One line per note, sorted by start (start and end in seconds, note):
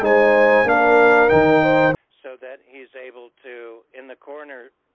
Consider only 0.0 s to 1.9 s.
0.00 0.64 G#3
0.00 0.65 D#4
0.00 0.67 C5
0.00 0.68 G#5
0.64 1.28 A#3
0.64 1.28 D4
0.64 1.63 A#4
0.64 1.29 F5
1.28 1.95 D#3
1.28 1.92 D#4
1.28 1.93 G5
1.63 1.95 C5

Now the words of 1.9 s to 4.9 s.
so that he's able to, in the coroner